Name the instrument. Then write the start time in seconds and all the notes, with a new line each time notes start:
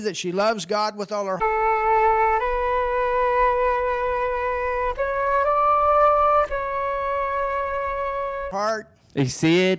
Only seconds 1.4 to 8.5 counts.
flute
1.40 A4
2.39 B4
4.97 C#5
5.44 D5
6.49 C#5